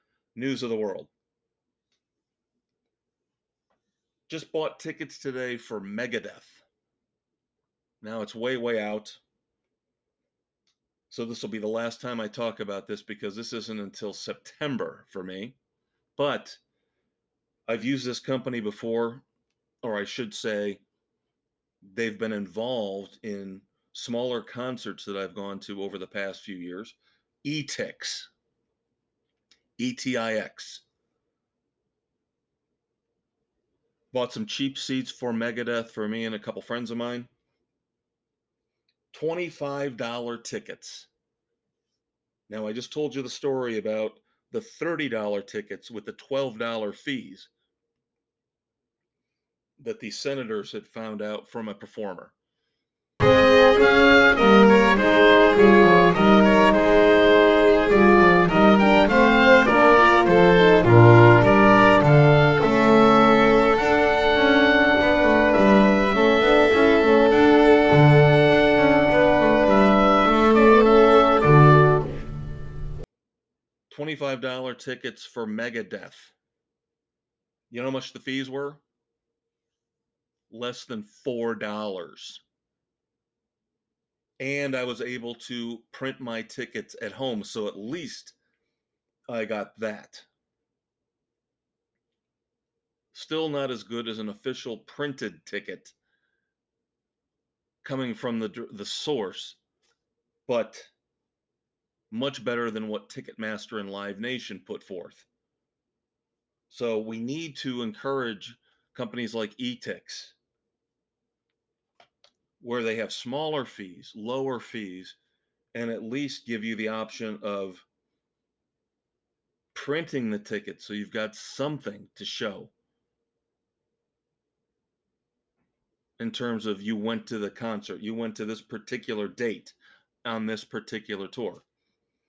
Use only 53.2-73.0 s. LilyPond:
<<
  \new Staff \with { instrumentName = "oboe" } { \time 4/4 \tempo 4 = 102 dis''4 f''4 dis''8 cis''8 c''4 | cis''4 dis''8 cis''8 c''2 | d''4 dis''8 g''8 f''4 d''4 | c''4 ais'4 d''4 f''4 |
e''2 fis''2~ | fis''4 e''2. | fis''1 | e''4. d''8 e''4 d''4 | }
  \new Staff \with { instrumentName = "violin" } { \time 4/4 gis'2 ais'4 gis'4~ | gis'4 ais'4 gis'2~ | gis'4 ais'4 c''4 ais'4 | a'4 f'4 ais'4 a'4~ |
a'1 | b'2 a'2~ | a'2. b'4~ | b'4 a'2. | }
  \new Staff \with { instrumentName = "horn" } { \time 4/4 c'4 cis'4 ais4 dis'4 | f'4 dis'2. | f'4 dis'8 d'8 c'4 d'8 f'8~ | f'8 dis'8 d'2. |
cis'2 d'2~ | d'2 cis'8 d'8 e'8 cis'8 | d'1~ | d'4. cis'16 b16 cis'4 fis'4 | }
  \new Staff \with { instrumentName = "double bass" } { \time 4/4 gis4 cis'4 g4 gis4 | g8 f8 g4 gis2 | g8 f8 g4 a4 ais4 | f4 ais,4 g4 d4 |
a2 d'4 cis'4 | b8 a8 g4 a8 b8 cis'8 a8 | d'4 d4 d'8 cis'8 b8 a8 | g4 a2 d4 | }
>>